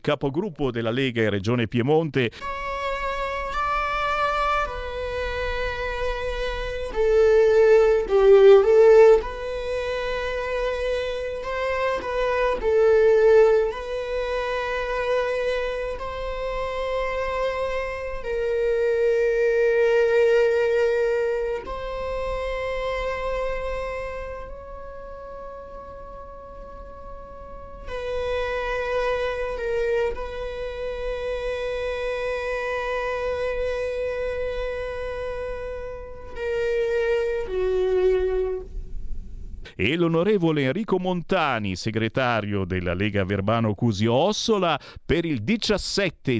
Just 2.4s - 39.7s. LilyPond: \new Staff \with { instrumentName = "viola" } { \time 4/4 \tempo 4 = 53 cis''4 d''4 b'2 | a'4 g'8 a'8 b'2 | c''8 b'8 a'4 b'2 | c''2 ais'2~ |
ais'4 c''2~ c''8 cis''8~ | cis''2~ cis''8 b'4. | ais'8 b'2.~ b'8~ | b'2 ais'4 fis'4 | }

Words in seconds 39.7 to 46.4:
e l'onorevole Enrico Montani, segretario della Lega Verbano Cusio Ossola, per il 17